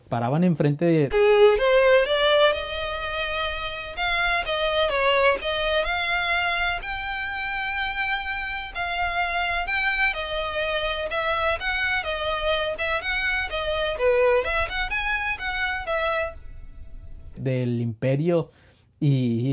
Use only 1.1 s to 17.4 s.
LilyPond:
\new Staff \with { instrumentName = "violin" } { \time 4/4 \tempo 4 = 126 gis'4 c''4 d''4 dis''4~ | dis''2 f''4 dis''4 | cis''4 dis''4 f''2 | g''1 |
f''2 g''4 dis''4~ | dis''4 e''4 fis''4 dis''4~ | dis''8 e''8 fis''4 dis''4 b'4 | e''8 fis''8 gis''4 fis''4 e''4 | }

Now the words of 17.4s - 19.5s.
del imperio y,